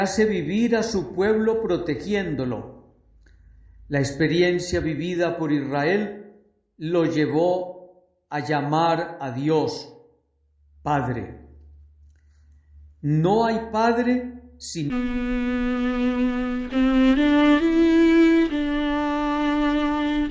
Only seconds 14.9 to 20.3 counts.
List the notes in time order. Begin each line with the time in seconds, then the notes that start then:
14.90 B3
16.72 C4
17.16 D4
17.59 E4
18.49 D4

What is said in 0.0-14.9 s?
hace vivir a su pueblo protegiéndolo. La experiencia vivida por Israel lo llevó a llamar a Dios Padre. No hay Padre sin